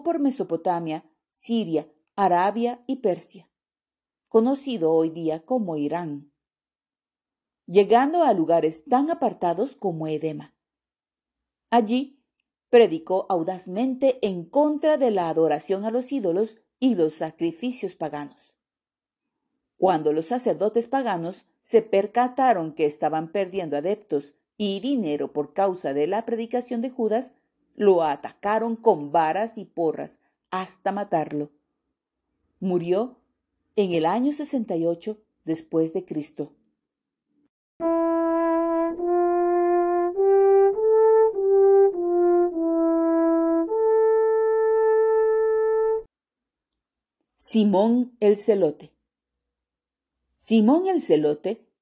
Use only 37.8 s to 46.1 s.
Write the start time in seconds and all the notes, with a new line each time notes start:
37.80 E4
38.97 F4
40.14 G4
40.74 A4
41.33 G4
41.92 F4
42.51 E4
43.67 A4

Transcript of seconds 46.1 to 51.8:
Simón el Celote. Simón el Celote